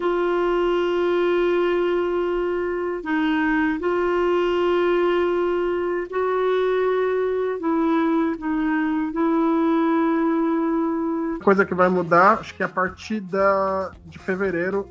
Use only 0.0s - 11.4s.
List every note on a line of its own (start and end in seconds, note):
0.00 3.03 F4
3.03 3.79 D#4
3.79 6.07 F4
6.10 7.59 F#4
7.59 8.35 E4
8.38 9.12 D#4
9.12 11.40 E4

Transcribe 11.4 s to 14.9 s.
coisa que vai mudar, acho que a partir da, de fevereiro